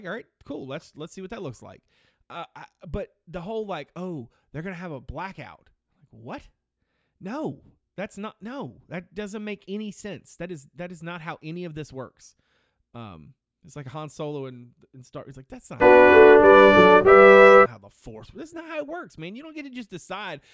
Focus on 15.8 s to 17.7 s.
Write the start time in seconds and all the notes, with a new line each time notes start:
15.80 B3 D4 F#4 B4
16.12 A3
16.42 G3 B4 D5
16.73 F#3 A4
17.03 G3 G4 B4 E5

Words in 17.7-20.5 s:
how the Force. That's not how it works, man. You don't get to just decide.